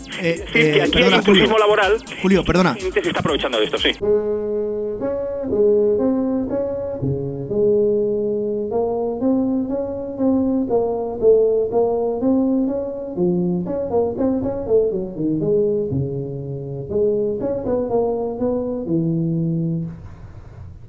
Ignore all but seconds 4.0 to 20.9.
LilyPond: \new Staff \with { instrumentName = "tuba" } { \time 4/4 \tempo 4 = 121 gis2 cis'4 gis4 | c'4 cis'4 cis4 gis4~ | gis4. ais4 c'4 cis'8~ | cis'8 c'4 ais4 a4 ais8~ |
ais8 c'4 cis'4 f4 cis'8 | ais8 c'8 cis'8 a8 fis8 dis8 gis4 | cis2 gis4 cis'8 b8 | ais4 b4 e2 | }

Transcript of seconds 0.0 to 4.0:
eh, decir eh, que aquí perdona, el Julio. laboral Julio, perdona. se está aprovechando de esto, sí.